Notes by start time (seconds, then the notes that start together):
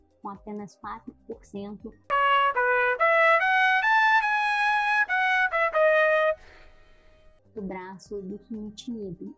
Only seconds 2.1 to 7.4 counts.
2.10 C#5
2.55 B4
2.99 E5
3.40 F#5
3.82 A5
4.21 G#5
5.07 F#5
5.51 E5
5.73 D#5